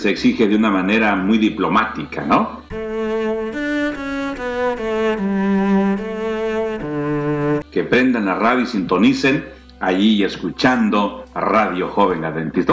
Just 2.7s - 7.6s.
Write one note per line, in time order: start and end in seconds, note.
2.71 3.53 A3
3.53 3.94 D4
3.95 4.36 C#4
4.37 4.77 B3
4.77 5.18 A3
5.18 5.97 G3
5.97 6.79 A3
6.81 7.62 D3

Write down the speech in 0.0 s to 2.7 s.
exige de una manera muy diplomática, ¿no?